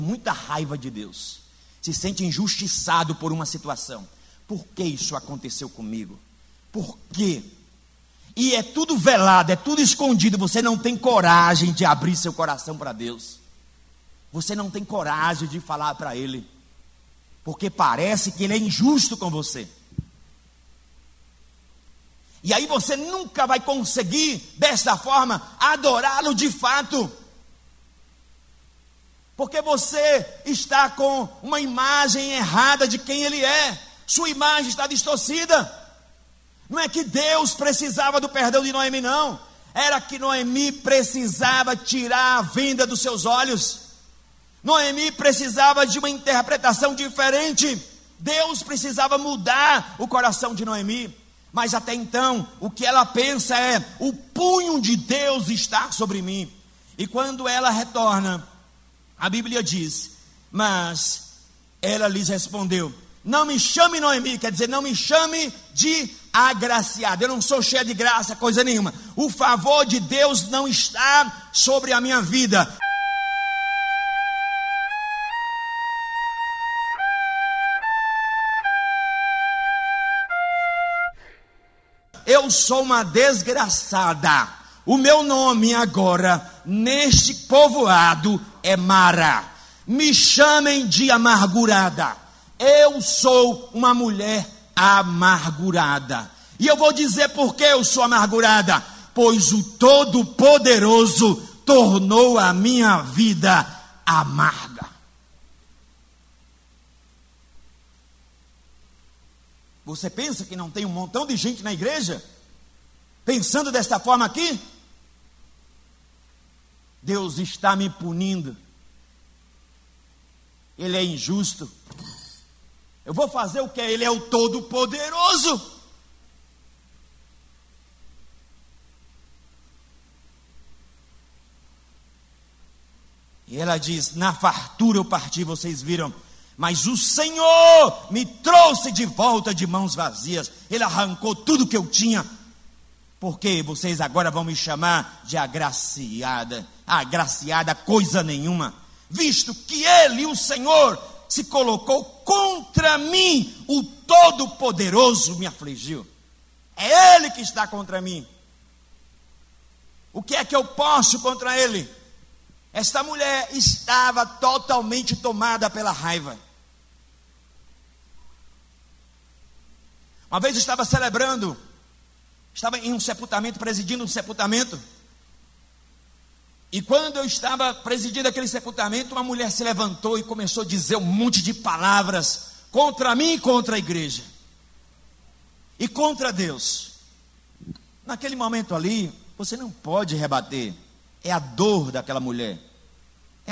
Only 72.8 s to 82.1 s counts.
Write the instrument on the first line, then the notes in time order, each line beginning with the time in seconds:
trumpet
72.80 G5
74.89 G#5
75.30 A#5
76.97 G5
77.81 A5
78.63 G5
80.29 F5